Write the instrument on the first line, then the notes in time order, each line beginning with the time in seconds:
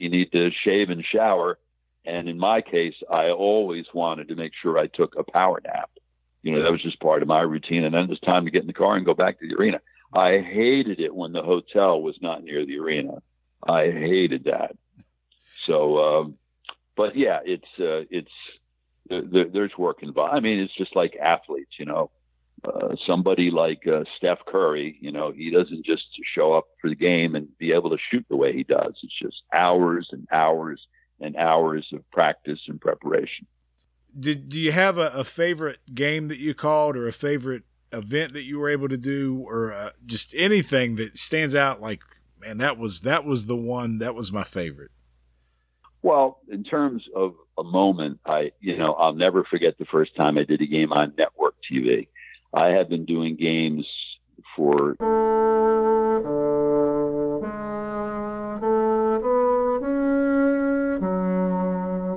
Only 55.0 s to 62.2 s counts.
bassoon
55.00 A3
56.23 D3
57.40 G#3
58.59 A3
59.21 B3
59.80 C#4
60.99 F#3